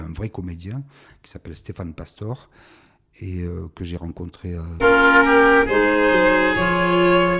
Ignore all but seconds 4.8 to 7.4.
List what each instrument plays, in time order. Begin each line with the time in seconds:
4.80 tuba A#3, clarinet C#4, oboe F4, violin A#4
5.24 oboe G4
5.65 tuba G#3, clarinet D#4, oboe G#4, violin C5
6.11 tuba F#3
6.55 tuba F3, clarinet F4, violin C#5